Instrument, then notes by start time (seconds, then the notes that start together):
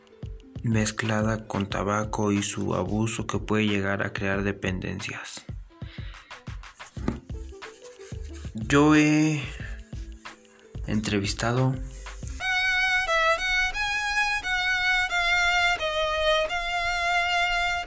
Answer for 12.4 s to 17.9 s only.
violin
12.40 F#5
13.07 E5
13.38 F#5
13.74 G#5
14.43 F#5
15.09 F5
15.79 D#5
16.49 F5